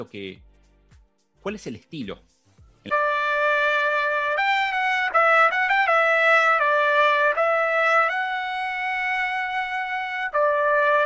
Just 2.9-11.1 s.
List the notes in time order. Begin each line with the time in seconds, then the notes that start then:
2.90 D5
4.37 G5
4.72 F#5
5.13 E5
5.51 F#5
5.69 G5
5.87 E5
6.59 D5
7.36 E5
8.09 F#5
10.33 D5